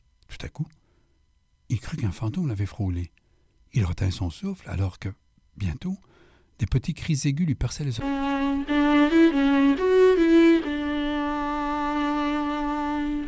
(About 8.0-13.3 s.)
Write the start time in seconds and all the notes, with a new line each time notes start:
8.00 C#4
8.68 D4
9.10 E4
9.31 C#4
9.78 F#4
10.16 E4
10.64 D4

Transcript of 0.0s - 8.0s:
Tout à coup, il crut qu'un fantôme l'avait frôlé. Il retint son souffle alors que, bientôt, des petits cris aigus lui perçaient les